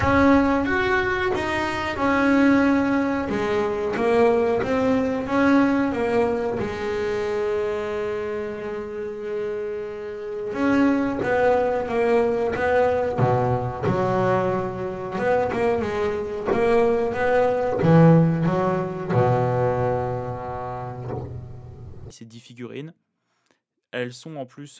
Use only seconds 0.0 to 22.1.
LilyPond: \new Staff \with { instrumentName = "double bass" } { \time 4/4 \tempo 4 = 91 cis'4 fis'4 dis'4 cis'4~ | cis'4 gis4 ais4 c'4 | cis'4 ais4 gis2~ | gis1 |
cis'4 b4 ais4 b4 | b,4 fis2 b8 ais8 | gis4 ais4 b4 e4 | fis4 b,2. | }